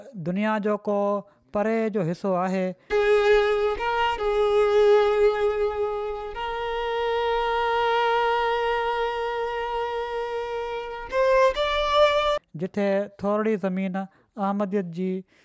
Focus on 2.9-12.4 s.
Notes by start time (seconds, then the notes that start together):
2.90 G#4
3.78 A#4
4.18 G#4
6.34 A#4
11.10 C5
11.55 D5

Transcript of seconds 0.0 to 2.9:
दुनिया जो को परे जो हिसो आहे